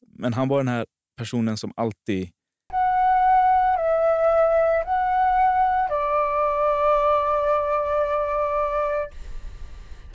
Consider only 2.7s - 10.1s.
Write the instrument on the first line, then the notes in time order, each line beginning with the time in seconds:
flute
2.70 F#5
3.76 E5
4.84 F#5
5.89 D5